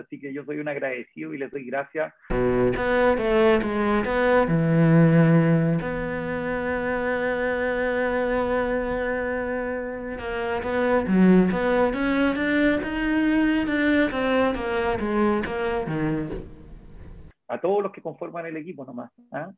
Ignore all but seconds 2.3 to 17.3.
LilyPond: \new Staff \with { instrumentName = "cello" } { \time 4/4 \tempo 4 = 137 b,4 b4 a4 gis4 | b4 e2. | b1~ | b1~ |
b2 ais4 b4 | fis4 b4 cis'4 d'4 | dis'2 d'4 c'4 | ais4 gis4 ais4 dis4 | }